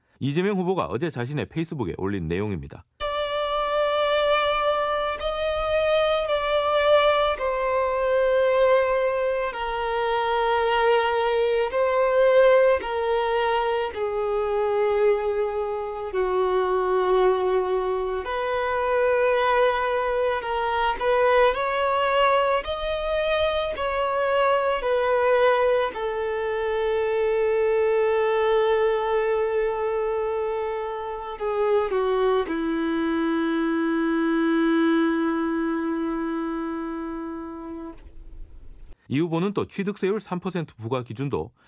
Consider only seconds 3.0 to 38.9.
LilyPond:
\new Staff \with { instrumentName = "violin" } { \time 4/4 \tempo 4 = 55 d''2 dis''4 d''4 | c''2 ais'2 | c''4 ais'4 gis'2 | fis'2 b'2 |
ais'8 b'8 cis''4 dis''4 cis''4 | b'4 a'2.~ | a'2 gis'8 fis'8 e'4~ | e'1 | }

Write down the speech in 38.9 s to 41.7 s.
이 후보는 또 취득세율 3% 부과 기준도